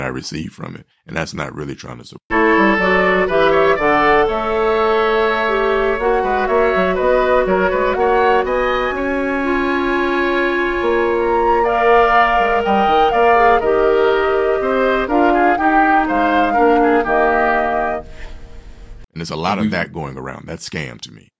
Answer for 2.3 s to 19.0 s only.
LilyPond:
<<
  \new Staff \with { instrumentName = "flute" } { \time 4/4 \tempo 4 = 122 cis''4 d''4 e''4 fis''4 | e''2.~ e''8 fis''8~ | fis''8 e''4 dis''4 cis''4 fis''8~ | fis''8 gis''2.~ gis''8~ |
gis''2 ais''4 f''4~ | f''4 g''4 f''4 dis''4~ | dis''2 f''4 g''4 | f''2 dis''2 | }
  \new Staff \with { instrumentName = "oboe" } { \time 4/4 a'2 b'8 cis''8 d''4 | cis''1 | b'8 cis''4 b'4 ais'8 b'8 cis''8~ | cis''8 dis''4 cis''2~ cis''8~ |
cis''2. d''4~ | d''4 dis''4 d''4 ais'4~ | ais'4 c''4 ais'8 gis'8 g'4 | c''4 ais'8 gis'8 g'2 | }
  \new Staff \with { instrumentName = "clarinet" } { \time 4/4 e'4 fis'4 g'4 a'4~ | a'2~ a'8 g'4 fis'8~ | fis'1~ | fis'2~ fis'8 f'4.~ |
f'2. ais'4~ | ais'2~ ais'8 gis'8 g'4~ | g'2 f'4 dis'4~ | dis'4 d'4 ais2 | }
  \new Staff \with { instrumentName = "bassoon" } { \time 4/4 a8 g8 fis4 e4 d4 | a2.~ a8 ais8 | gis8 ais8 fis8 b4 fis8 gis8 ais8~ | ais8 b4 cis'2~ cis'8~ |
cis'4~ cis'16 ais2~ ais8.~ | ais8 gis8 g8 dis8 ais4 dis4~ | dis4 c'4 d'4 dis'4 | gis4 ais4 dis2 | }
>>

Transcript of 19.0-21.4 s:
And there's a lot of that going around. That's scam to me.